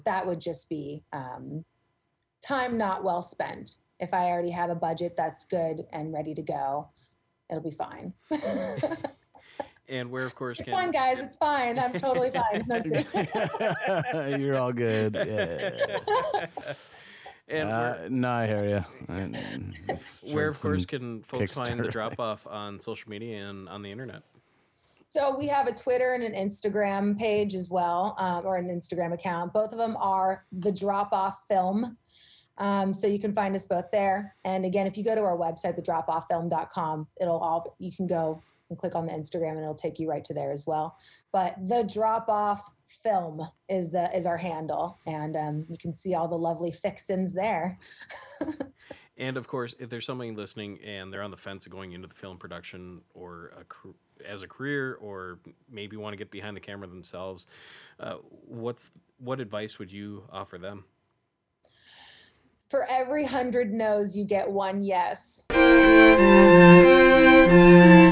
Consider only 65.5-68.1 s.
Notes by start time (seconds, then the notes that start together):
65.50 A#3 E4 C5 G5
65.85 A3
66.16 G3 F4 A5
66.50 F3
66.83 C4 G5
67.15 E4
67.45 F3 F4 A5
67.82 E4